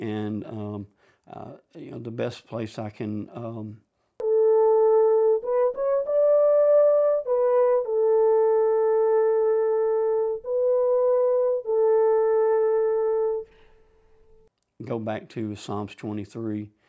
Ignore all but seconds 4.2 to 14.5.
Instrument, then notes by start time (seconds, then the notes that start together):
horn
4.20 A4
5.43 B4
5.74 C#5
6.06 D5
7.25 B4
7.85 A4
10.44 B4
11.65 A4